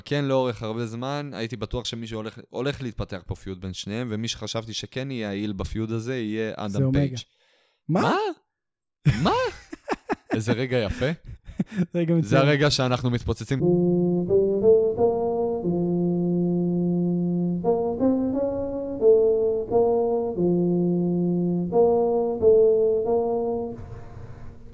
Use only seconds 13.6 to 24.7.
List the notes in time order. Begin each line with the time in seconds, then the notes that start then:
13.60 F3
14.28 G3
14.61 A3
14.97 A#3
15.63 F3
17.64 A#3
17.99 C4
18.33 C#4
18.99 A3
19.70 A#3
20.36 F3
21.72 A#3
22.40 A3
23.05 A#3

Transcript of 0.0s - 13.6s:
כן לאורך הרבה זמן הייתי בטוח שמישהו הולך, הולך להתפתח פה פיוד בין שניהם, ומי שחשבתי שכן יהיה העיל בפיוד הזה יהיה אדם. פייג'. מה? מה? איזה רגע יפה. רגע זה. הרגע שאנחנו מתפוצצים